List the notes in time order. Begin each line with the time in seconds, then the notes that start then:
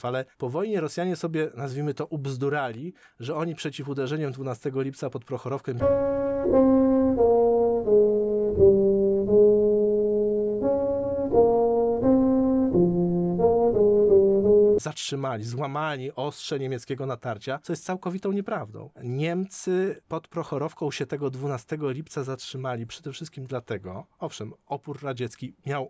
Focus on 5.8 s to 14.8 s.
5.80 C#4
6.51 C4
7.16 A#3
7.85 G#3
8.58 G3
9.26 G#3
10.61 C#4
11.33 A#3
12.02 C4
12.73 F3
13.38 A#3
13.73 G#3
14.09 G3
14.42 G#3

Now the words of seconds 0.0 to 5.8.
Ale po wojnie Rosjanie sobie, nazwijmy to, ubzdurali, że oni przeciwuderzeniem 12 lipca pod Prochorowkiem